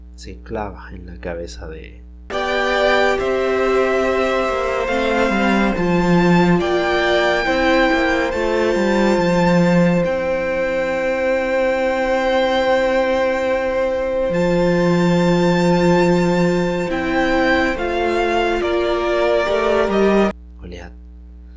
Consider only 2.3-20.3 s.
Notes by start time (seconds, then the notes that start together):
2.30 B3 G4 D5 G5
3.18 C4 C5 E5
4.47 A#3
4.86 A3 C4 F5
5.29 G3
5.76 F3 F4 A5
6.59 A#3 D5 G5
7.45 C4 E4 C5
7.91 A#3
8.31 A3 F4 A5
8.75 G3
9.17 F3
10.03 C4 E4 G5
14.29 F3 F4 A5
16.89 C4 E4 G5
17.74 A3 F4 F5
18.61 A#3 A#4 D5
19.44 A3 G4
19.88 G3 D#5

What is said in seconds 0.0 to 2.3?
se clava en la cabeza de